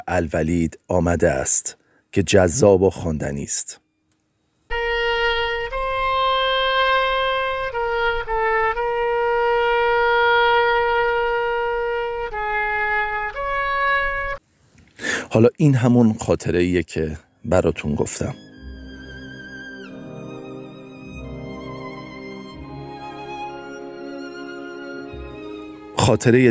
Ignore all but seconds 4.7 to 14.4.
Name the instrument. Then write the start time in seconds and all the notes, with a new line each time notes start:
oboe
4.70 A#4
5.71 C5
7.72 A#4
8.26 A4
8.75 A#4
12.31 G#4
13.34 C#5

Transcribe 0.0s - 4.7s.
الولید آمده است که جذاب و خواندنی است.